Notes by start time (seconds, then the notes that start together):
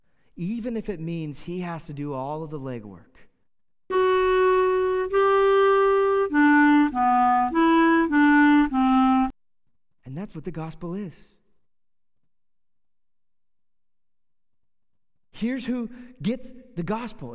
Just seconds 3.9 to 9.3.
3.90 F#4
5.10 G4
6.29 D4
6.91 B3
7.51 E4
8.08 D4
8.69 C4